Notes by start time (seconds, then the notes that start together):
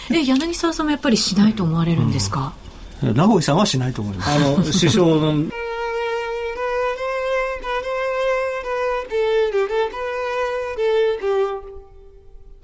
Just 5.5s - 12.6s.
5.50 A#4
6.55 B4
6.96 C5
7.62 B4
7.82 C5
8.63 B4
9.10 A4
9.52 G4
9.69 A4
9.92 B4
10.76 A4
11.21 G4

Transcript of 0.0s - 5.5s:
え柳沢さんもやっぱりしないと思われるんですか、うん名越さんはしないと思います。あの首相